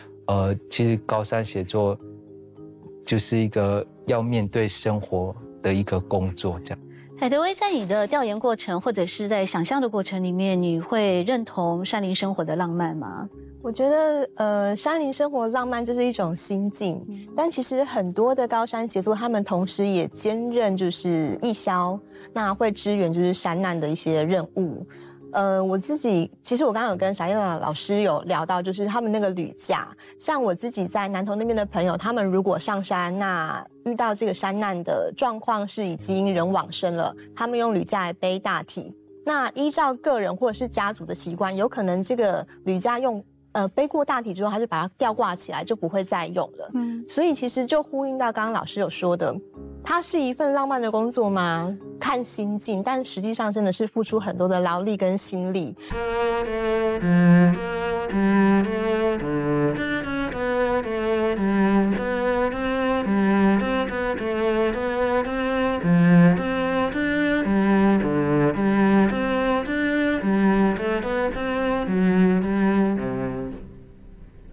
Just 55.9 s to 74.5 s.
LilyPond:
\new Staff \with { instrumentName = "cello" } { \time 4/4 \tempo 4 = 109 ais4 a4 f4 ais4 | g4 a4 d4 d'8 cis'8 | b4 a4 g4 b4 | c'4 g4 c'8 b8 a4 |
b4 c'4 f4 c'4 | d'4 g4 d4 g4 | c'4 d'4 g4 a8 b8 | c'4 fis4 g4 c4 | }